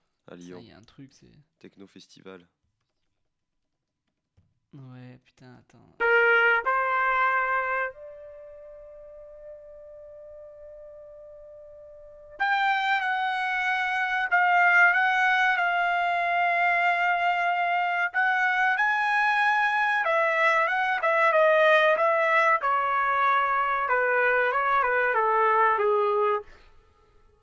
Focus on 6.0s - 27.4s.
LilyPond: \new Staff \with { instrumentName = "trumpet" } { \time 4/4 \tempo 4 = 94 ais'4 c''2 d''4~ | d''1~ | d''2 g''4 fis''4~ | fis''4 f''4 fis''4 f''4~ |
f''2. fis''4 | gis''2 e''4 fis''8 e''8 | dis''4 e''4 cis''2 | b'4 cis''8 b'8 a'4 gis'4 | }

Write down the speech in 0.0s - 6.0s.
À Lyon. il y a un truc, c'est. Techno festival. Ouais, putain, attends.